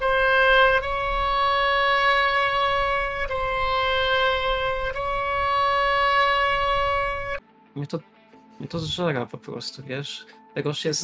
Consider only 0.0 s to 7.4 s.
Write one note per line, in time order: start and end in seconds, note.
0.00 0.81 C5
0.81 3.28 C#5
3.28 4.93 C5
4.94 7.39 C#5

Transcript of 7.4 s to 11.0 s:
Mnie to, mnie to zżera po prostu, wiesz? Tego już jest...